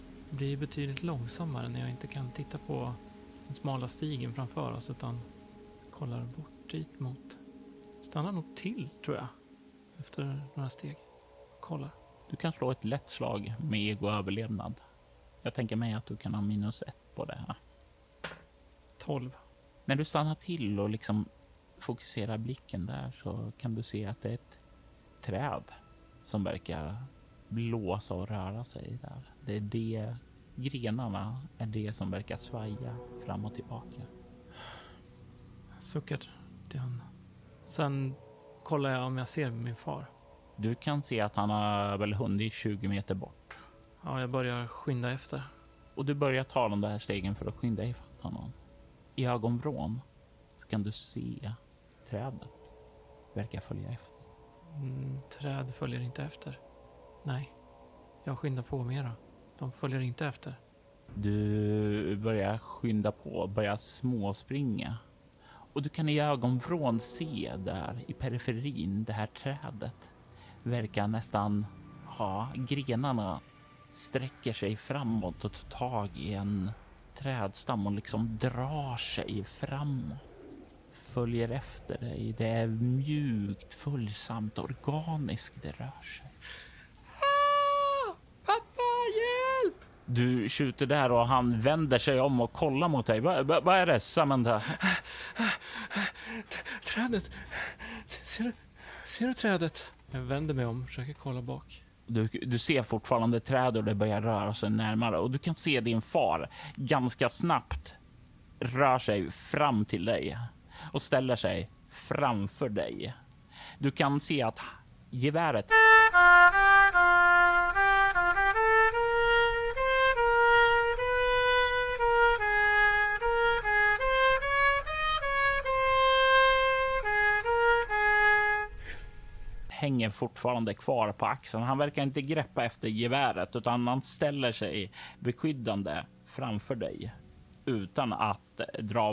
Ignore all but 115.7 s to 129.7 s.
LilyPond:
\new Staff \with { instrumentName = "oboe" } { \time 4/4 \tempo 4 = 148 a'4 f'4 g'4 f'4~ | f'4 g'4 f'8 g'8 a'4 | ais'2 c''4 ais'4~ | ais'4 b'2~ b'8 ais'8~ |
ais'8 gis'2 ais'4 gis'8~ | gis'8 c''4 cis''4 dis''4 cis''8~ | cis''8 c''2.~ c''8 | gis'4 ais'4 gis'2 | }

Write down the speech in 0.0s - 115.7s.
blir betydligt långsammare när jag inte kan titta på den smala stigen framför oss utan kollar bort dit mot. Stannar nog till tror jag. Efter några steg. Kollar. Du kan slå ett lätt slag med ego överlevnad. Jag tänker mig att du kan ha minus ett på det här. 12. När du stannar till och liksom fokuserar blicken där så kan du se att det är ett träd som verkar blåsa och röra sig där. Det är det, grenarna är det som verkar svaja fram och tillbaka. Suckar till han. Sen kollar jag om jag ser min far. Du kan se att han har väl hunnit 20 meter bort Ja, jag börjar skynda efter. och du börjar ta de där stegen för att skynda ifatt honom. I ögonvrån så kan du se trädet verkar följa efter. Mm, träd följer inte efter. Nej, jag skyndar på mera. De följer inte efter. Du börjar skynda på, börjar småspringa. Och du kan i ögonvrån se där i periferin, det här trädet verkar nästan ha grenarna sträcker sig framåt och tar tag i en trädstam och liksom drar sig framåt. Följer efter dig. Det är mjukt, följsamt, organiskt det rör sig. Pappa, hjälp! Du skjuter där och han vänder sig om och kollar mot dig. Vad vad- vad är det, Samantha? Trädet! Ser du, ser du trädet? Jag vänder mig om, försöker kolla bak. Du, du ser fortfarande träd och det börjar röra sig närmare och du kan se din far ganska snabbt rör sig fram till dig och ställer sig framför dig. Du kan se att geväret